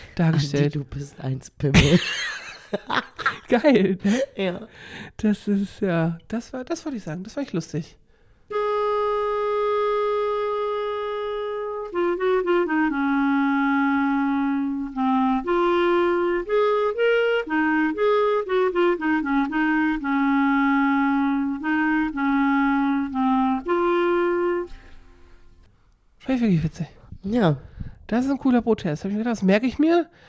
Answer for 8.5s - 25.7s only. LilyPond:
\new Staff \with { instrumentName = "clarinet" } { \time 4/4 \tempo 4 = 119 gis'1~ | gis'2~ gis'8. f'8 fis'8 f'16~ | f'16 dis'8 cis'2.~ cis'16~ | cis'8. c'4 f'2 gis'16~ |
gis'8. ais'4 dis'4 gis'4 fis'16~ | fis'16 f'8 dis'8 cis'8 dis'4 cis'4~ cis'16~ | cis'2 dis'4 cis'4~ | cis'4 c'4 f'2 | }